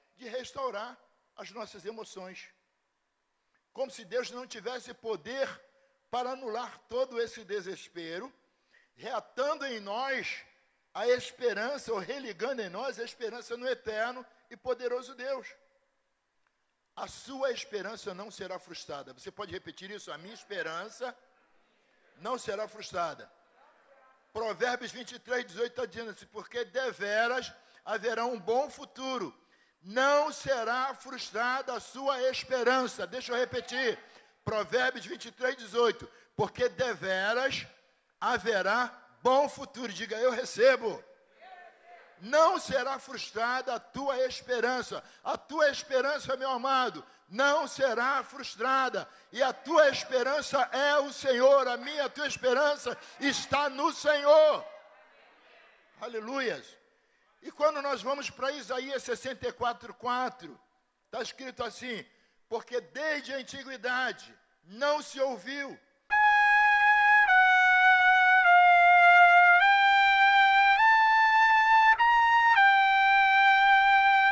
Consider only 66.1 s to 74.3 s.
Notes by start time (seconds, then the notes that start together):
66.10 G#5
67.27 F#5
68.44 F5
69.60 G5
70.77 A5
71.98 A#5
72.55 G5